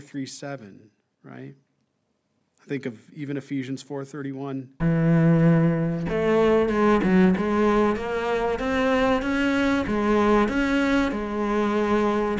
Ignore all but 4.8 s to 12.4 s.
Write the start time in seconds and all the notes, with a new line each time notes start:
4.80 E3
6.09 A3
6.69 G#3
7.02 F#3
7.37 G#3
7.96 A#3
8.59 C4
9.22 C#4
9.87 G#3
10.48 C#4
11.11 G#3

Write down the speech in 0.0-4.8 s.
3 7, right? I think of even Ephesians 4.31